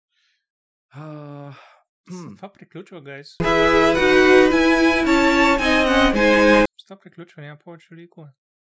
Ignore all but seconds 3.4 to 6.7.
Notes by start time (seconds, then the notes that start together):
3.40 E4 G#4 B4 E5
3.94 D#4 F#4 F#5
4.49 E4 G#5
5.05 C#4 C#5 A5
5.58 C4 D#4 D#5 G#5
5.85 C#4 F#5
6.12 G#3 D#4 C5 G#5